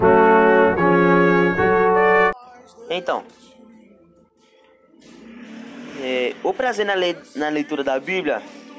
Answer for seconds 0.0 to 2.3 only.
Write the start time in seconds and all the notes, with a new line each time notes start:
0.00 F#3 A3 C#4 F#4
0.75 F3 C#4 G#4 C#5
1.55 F#3 F#4 A4
1.94 D5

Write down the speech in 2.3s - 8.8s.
Então, é, o prazer na, le, na leitura da Bíblia,